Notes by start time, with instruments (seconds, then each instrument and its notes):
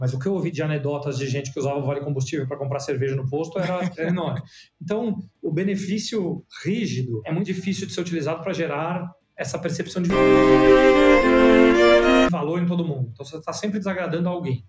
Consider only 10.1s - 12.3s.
10.10 cello C3, viola D#4, violin G4 C5
10.68 cello C4
10.93 cello A#3, viola D4
11.21 cello A3, viola C4, violin F4
11.74 cello A#3, viola A#3, violin D5
12.02 viola C4, violin D#5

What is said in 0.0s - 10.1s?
Mas o que eu ouvi de anedotas de gente que usava o vale combustível para comprar cerveja no posto era, era enorme. Então, o benefício rígido é muito difícil de ser utilizado para gerar essa percepção de